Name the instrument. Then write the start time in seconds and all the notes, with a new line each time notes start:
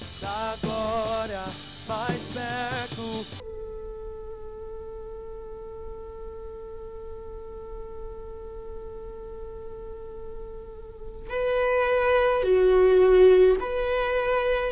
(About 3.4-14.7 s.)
viola
3.40 A4
11.29 B4
12.43 F#4
13.59 B4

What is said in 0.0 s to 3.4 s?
da glória, mais perto